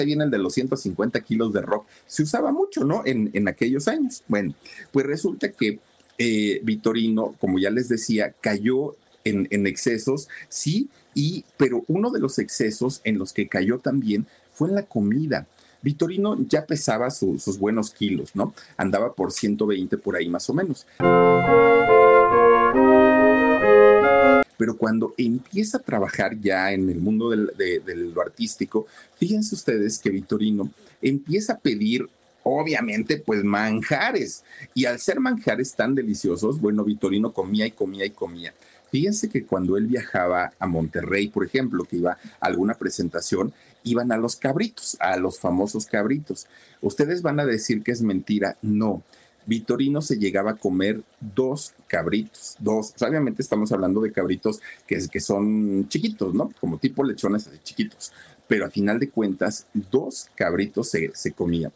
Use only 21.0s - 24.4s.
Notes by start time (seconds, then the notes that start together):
21.00 F3 C4 A4 F5
21.43 A#3 C#4 A#4
21.86 A3 F4 C5
22.30 A#3 A#4 C#5
22.70 C4 D#4 G4 D#5
23.16 G#4
23.37 A#4
23.59 G#3 G#4 C5
24.01 C#4 C#5 F5
24.21 C4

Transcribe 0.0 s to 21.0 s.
vienen de los 150 kilos de rock. Se usaba mucho, ¿no? En, en aquellos años. Bueno, pues resulta que eh, Vitorino, como ya les decía, cayó en, excesos, sí, y, pero uno de los excesos en los que cayó también fue en la comida. Vitorino ya pesaba sus buenos kilos, ¿no? Andaba por 120 por ahí más o menos.